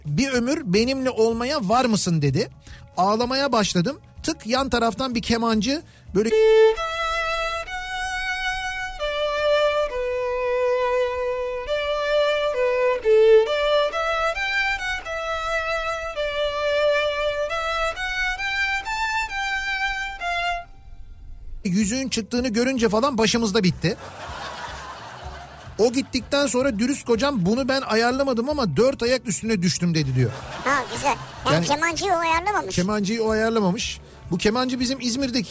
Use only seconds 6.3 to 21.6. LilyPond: \new Staff \with { instrumentName = "violin" } { \time 4/4 \tempo 4 = 134 a'4 e''2 fis''4~ | fis''2 d''2 | b'1 | d''2 b'4 a'4 |
d''4 e''4 g''4 fis''8 e''8~ | e''2 d''2~ | d''4 e''4 fis''4 g''4 | a''4 g''2 f''4 | }